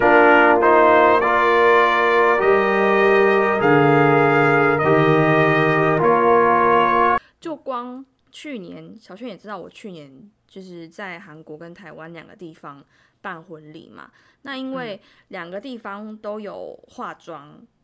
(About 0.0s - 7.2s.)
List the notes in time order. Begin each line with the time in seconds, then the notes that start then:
0.00 A#3 D4 F4 A#4
0.61 D#4 C5
1.20 F4 A#4 D5
2.38 G3 G4 D#5
3.58 D3 G#4 F5
4.78 D#3 G4 D#5
5.99 A#3 F4 C#5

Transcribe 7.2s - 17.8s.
就光去年，小轩也知道，我去年就是在韩国跟台湾两个地方办婚礼嘛。那因为两个地方都有化妆，